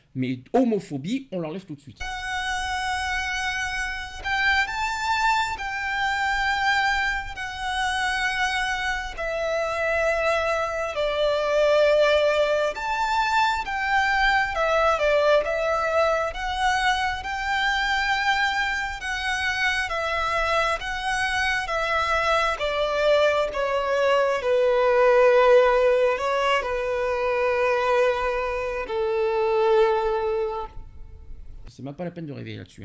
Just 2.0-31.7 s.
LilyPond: \new Staff \with { instrumentName = "violin" } { \time 4/4 \tempo 4 = 67 fis''2~ fis''8 g''8 a''4 | g''2 fis''2 | e''2 d''2 | a''4 g''4 e''8 d''8 e''4 |
fis''4 g''2 fis''4 | e''4 fis''4 e''4 d''4 | cis''4 b'2 cis''8 b'8~ | b'2 a'2 | }